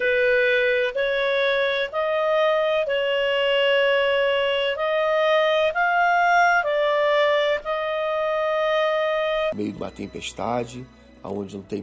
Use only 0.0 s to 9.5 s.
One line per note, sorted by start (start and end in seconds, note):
0.00 0.94 B4
0.94 1.90 C#5
1.92 2.86 D#5
2.86 4.76 C#5
4.76 5.71 D#5
5.74 6.63 F5
6.63 7.58 D5
7.64 9.52 D#5